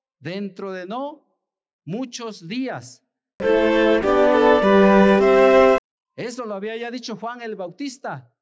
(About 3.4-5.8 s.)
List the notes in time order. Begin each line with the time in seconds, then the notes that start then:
3.40 A3 E4 A4 C5
4.01 B3 D4 G4 D5
4.32 A4
4.61 G3 G4 B4
5.18 C4 C5 E5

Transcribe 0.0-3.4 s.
dentro de no muchos días.